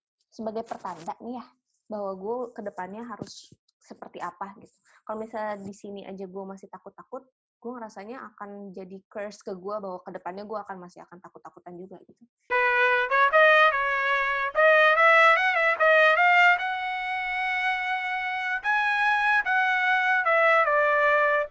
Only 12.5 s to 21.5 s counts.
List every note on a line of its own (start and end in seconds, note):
12.50 13.09 B4
13.09 13.29 C#5
13.31 13.71 D#5
13.71 14.53 C#5
14.55 14.95 D#5
14.96 15.36 E5
15.36 15.55 F#5
15.55 15.75 E5
15.79 16.16 D#5
16.16 16.57 F5
16.58 18.62 F#5
18.62 19.44 G#5
19.44 20.24 F#5
20.24 20.65 E5
20.65 21.47 D5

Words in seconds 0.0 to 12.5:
sebagai pertanda nih ya bahwa gue ke depannya harus seperti apa gitu. Kalau misalnya di sini aja gue masih takut-takut, gue ngerasanya akan jadi curse ke gue bahwa ke depannya gue akan masih akan takut-takutan juga gitu.